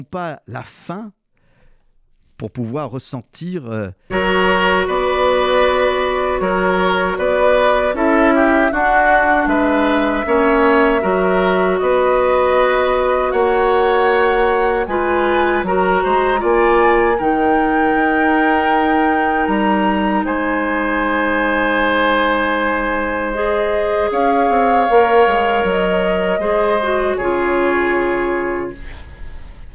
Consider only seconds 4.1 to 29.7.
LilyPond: <<
  \new Staff \with { instrumentName = "flute" } { \time 4/4 \tempo 4 = 78 cis''4 d''2 cis''4 | d''4 e''4 fis''4 e''4~ | e''2 dis''2 | fis''2 gis''4 ais''4 |
gis''4 g''2. | ais''4 gis''2.~ | gis''4 dis''4 f''2 | dis''2 cis''2 | }
  \new Staff \with { instrumentName = "oboe" } { \time 4/4 ais'4 b'2 ais'4 | b'4 a'8 g'8 fis'4 b'4 | cis''4 ais'4 b'2 | cis''2 b'4 ais'8 c''8 |
d''4 ais'2.~ | ais'4 c''2.~ | c''2 cis''2~ | cis''4 c''4 gis'2 | }
  \new Staff \with { instrumentName = "clarinet" } { \time 4/4 fis'1~ | fis'4 e'4 d'2 | cis'4 fis'2.~ | fis'2 f'4 fis'4 |
f'4 dis'2.~ | dis'1~ | dis'4 gis'2 ais'4~ | ais'4 gis'8 fis'8 f'2 | }
  \new Staff \with { instrumentName = "bassoon" } { \time 4/4 fis4 b2 fis4 | b4 cis'4 d'4 gis4 | ais4 fis4 b2 | ais2 gis4 fis8 gis8 |
ais4 dis4 dis'2 | g4 gis2.~ | gis2 cis'8 c'8 ais8 gis8 | fis4 gis4 cis2 | }
>>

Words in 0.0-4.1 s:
pas la fin pour pouvoir ressentir, euh,